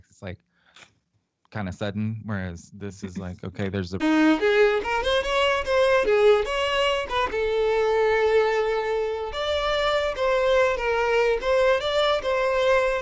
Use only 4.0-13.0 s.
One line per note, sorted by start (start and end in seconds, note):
4.00 4.40 D#4
4.40 4.81 G#4
4.83 5.03 A#4
5.03 5.23 C5
5.23 5.64 C#5
5.65 6.05 C5
6.05 6.45 G#4
6.45 7.07 C#5
7.09 7.29 B4
7.31 9.32 A4
9.32 10.14 D5
10.16 10.76 C5
10.76 11.38 A#4
11.41 11.80 C5
11.80 12.21 D5
12.22 13.01 C5